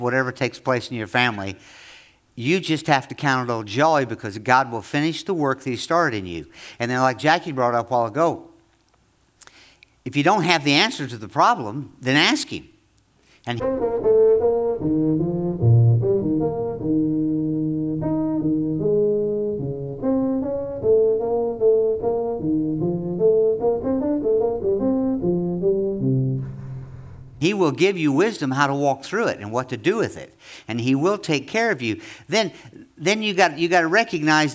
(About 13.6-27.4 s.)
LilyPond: \new Staff \with { instrumentName = "tuba" } { \time 4/4 \tempo 4 = 150 c'8 ais8 a4 ais4 dis4 | f4 ais,4 g8 dis8 ais4 | dis2. dis'4 | dis4 gis2 cis4 |
c'4 cis'4 a4 ais4 | a4 ais4 dis4 f4 | a4 ais8 c'8 d'8 a8 ais8 g8 | c'4 f4 g4 c4 | }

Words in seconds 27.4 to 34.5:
he will give you wisdom how to walk through it and what to do with it. And he will take care of you. Then then you got you got to recognize